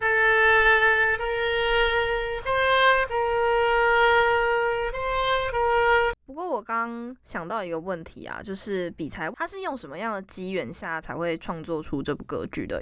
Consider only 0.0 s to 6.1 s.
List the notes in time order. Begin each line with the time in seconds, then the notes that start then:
0.01 A4
1.19 A#4
2.45 C5
3.09 A#4
4.92 C5
5.52 A#4